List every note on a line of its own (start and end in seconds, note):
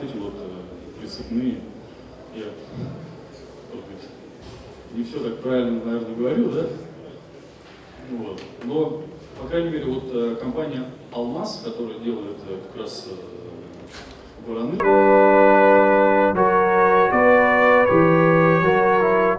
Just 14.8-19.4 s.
14.80 16.32 G3
14.80 16.35 D4
14.80 16.35 B4
14.80 16.36 B4
16.33 17.09 F#3
16.33 17.87 F#4
16.33 17.12 A#4
16.33 17.11 C#5
17.11 17.88 B3
17.11 18.63 B4
17.11 17.85 D5
17.85 18.61 E3
17.85 18.63 G4
17.85 19.37 C#5
18.61 19.37 F#3
18.61 19.00 F#4
18.61 19.38 A#4
19.00 19.38 E4